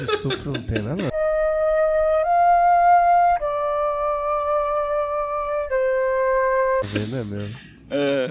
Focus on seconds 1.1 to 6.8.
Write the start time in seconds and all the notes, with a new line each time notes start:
1.10 D#5
2.23 F5
3.39 D5
5.69 C5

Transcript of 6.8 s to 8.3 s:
ver, né, mesmo? É.